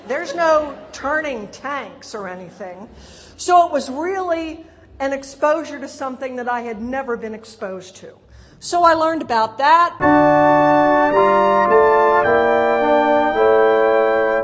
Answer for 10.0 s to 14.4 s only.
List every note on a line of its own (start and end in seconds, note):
10.00 11.11 D4
10.00 11.11 F#4
10.00 13.34 D5
10.00 11.11 A5
11.11 11.66 G3
11.11 12.25 F4
11.11 11.67 A#5
11.68 12.24 A3
11.68 12.23 A5
12.23 13.33 A#3
12.23 12.80 E4
12.23 14.43 G5
12.80 13.34 D4
13.33 14.43 A3
13.33 14.43 E4
13.33 14.43 C#5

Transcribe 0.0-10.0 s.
There's no turning tanks or anything. So it was really an exposure to something that I had never been exposed to. So I learned about that.